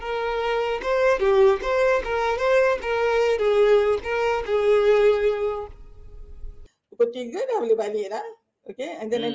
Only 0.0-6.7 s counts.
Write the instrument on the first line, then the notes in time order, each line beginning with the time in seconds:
violin
0.00 A#4
0.82 C5
1.19 G4
1.62 C5
2.04 A#4
2.38 C5
2.82 A#4
3.38 G#4
4.03 A#4
4.46 G#4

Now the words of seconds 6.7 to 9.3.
pukul 3 dah boleh balik dah. Okay and then Hmm.